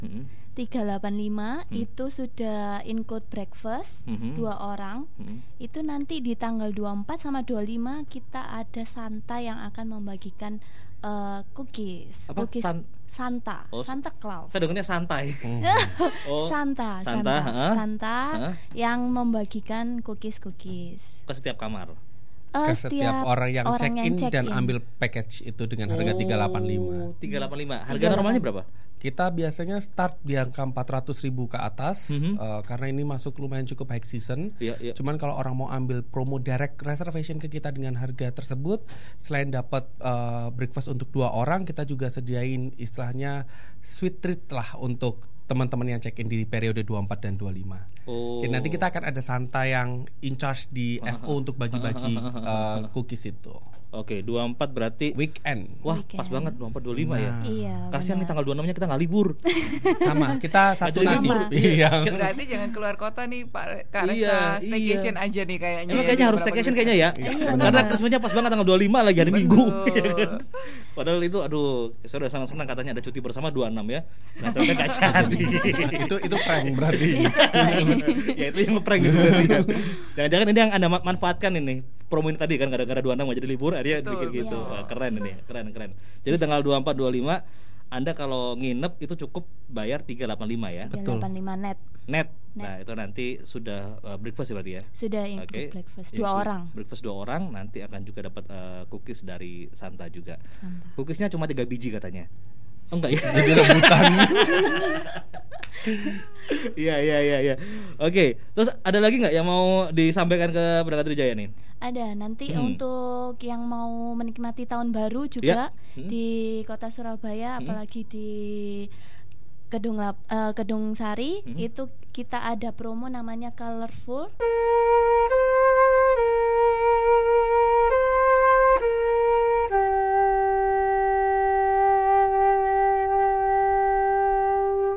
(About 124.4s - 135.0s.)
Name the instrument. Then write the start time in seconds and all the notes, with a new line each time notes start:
flute
124.40 A#4
125.29 C5
126.16 A#4
127.90 C5
128.80 A#4
129.69 G4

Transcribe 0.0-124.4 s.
Hmm, 385 Hmm. itu sudah include breakfast Mhm. dua orang. hmm. Itu nanti di tanggal 24 sama 25 kita ada Santa yang akan membagikan eh, cookies. Apa? Cookies San- Santa, Oh, Santa Claus. saya dengarnya santai Oh, Santa, Santa, Santa? Santa Ha? yang membagikan cookies-cookies. ke setiap kamar Eh, Ke setiap orang yang check in check dan in. ambil package itu dengan harga 385. 385 harga normalnya berapa Kita biasanya start di angka 400 ribu ke atas Mhm. eh, karena ini masuk lumayan cukup high season. Iya, iya. Cuman kalau orang mau ambil promo direct reservation ke kita dengan harga tersebut, selain dapat eh, breakfast untuk dua orang, kita juga sediain istilahnya sweet treat lah untuk teman-teman yang check in di periode 24 dan 25. Oh. Jadi nanti kita akan ada Santa yang in charge di FO untuk bagi-bagi eh, cookies itu. Oke, 24 berarti weekend. Wah, pas banget 24 25 ya. Nah. Iya, Kasihan nih tanggal 26-nya kita nggak libur. Sama, kita satu libur. Iya. Berarti jangan keluar kota nih Pak Kak Iya, iya. staycation aja nih kayaknya. Emang ya, kayaknya harus staycation kayaknya ya. Iya, Karena. Christmasnya pas banget tanggal 25 lagi hari. Minggu. Padahal itu aduh, saya udah senang-senang katanya ada cuti bersama 26 ya. Nah, ternyata nggak jadi. itu itu prank berarti. ya itu yang ngeprank gitu berarti. kan. Jangan-jangan ini yang Anda ma- manfaatkan ini promo ini tadi kan gara-gara 26 nggak jadi libur akhirnya bikin gitu. Wah, keren ini, keren keren. Jadi tanggal 24 25 anda kalau nginep itu cukup bayar 385 ya. 385 net. Net. Nah, itu nanti sudah uh, breakfast ya berarti ya. Sudah include Oke. breakfast dua bu- orang. Breakfast dua orang nanti akan juga dapat uh, cookies dari Santa juga. Santa. Cookiesnya cuma tiga biji katanya. Oh enggak ya? Jadi rebutan. Iya iya iya iya. Oke, terus ada lagi nggak yang mau disampaikan ke Pendengar Trijaya nih? Ada nanti Hmm. untuk yang mau menikmati tahun baru juga Ya. Hmm. di Kota Surabaya, Hmm. apalagi di Kedung Lap, eh, Kedung Sari Hmm. itu kita ada promo namanya Colorful.